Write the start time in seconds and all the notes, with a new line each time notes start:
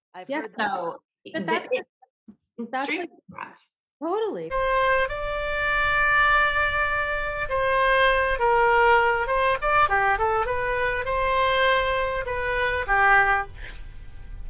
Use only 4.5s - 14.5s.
4.50 C5
5.09 D5
7.49 C5
8.39 A#4
9.27 C5
9.61 D5
9.89 G4
10.18 A4
10.46 B4
11.05 C5
12.26 B4
12.87 G4